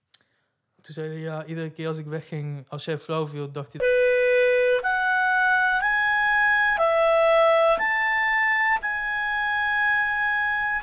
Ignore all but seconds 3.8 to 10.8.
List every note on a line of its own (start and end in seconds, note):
3.80 4.80 B4
4.83 5.80 F#5
5.80 6.78 G#5
6.78 7.78 E5
7.78 8.78 A5
8.82 10.82 G#5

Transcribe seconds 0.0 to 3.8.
Toen zei hij, ja, iedere keer als ik wegging, als jij flauw viel, dacht hij